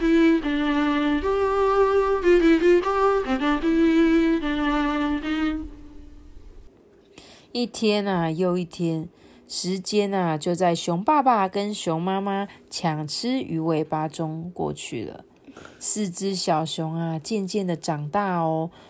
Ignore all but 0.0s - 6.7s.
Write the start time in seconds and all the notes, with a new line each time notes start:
0.00 E4
0.43 D4
1.22 G4
2.23 F4
2.40 E4
2.60 F4
2.83 G4
3.25 C4
3.40 D4
3.62 E4
4.41 D4
5.22 D#4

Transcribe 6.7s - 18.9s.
一天啊又一天，时间啊就在熊爸爸跟熊妈妈抢吃鱼尾巴中过去了。四只小熊啊，渐渐的长大哦。